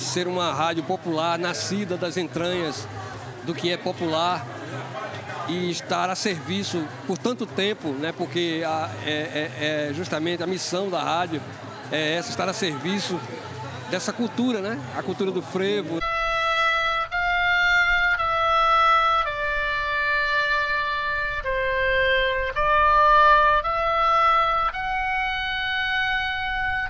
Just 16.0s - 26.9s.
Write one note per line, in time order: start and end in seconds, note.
16.00 17.07 E5
17.11 18.18 F5
18.18 19.25 E5
19.25 21.43 D5
21.43 22.53 C5
22.55 23.63 D5
23.63 24.72 E5
24.72 26.90 F#5